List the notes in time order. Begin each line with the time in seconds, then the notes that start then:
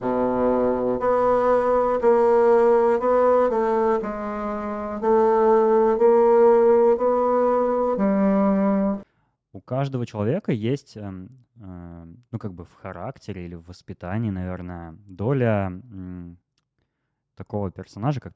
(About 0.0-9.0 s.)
0.00 B2
0.99 B3
2.00 A#3
3.00 B3
3.49 A3
4.02 G#3
5.00 A3
5.97 A#3
6.97 B3
7.96 G3